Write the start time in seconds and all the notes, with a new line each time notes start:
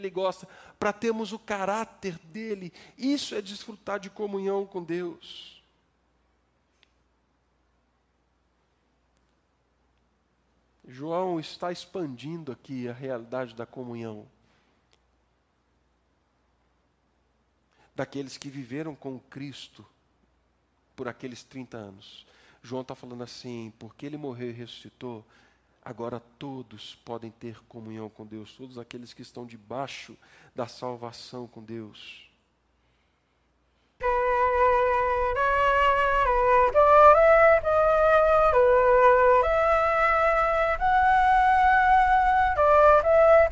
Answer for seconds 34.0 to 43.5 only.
34.01 B4
35.35 C#5
36.25 B4
36.74 D5
37.14 E5
37.62 D#5
38.52 B4
39.42 E5
40.79 F#5
42.56 D5
43.03 E5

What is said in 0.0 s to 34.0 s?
Ele gosta, para termos o caráter dele. Isso é desfrutar de comunhão com Deus. João está expandindo aqui a realidade da comunhão. Daqueles que viveram com Cristo por aqueles 30 anos. João está falando assim: porque ele morreu e ressuscitou, agora todos podem ter comunhão com Deus, todos aqueles que estão debaixo da salvação com Deus.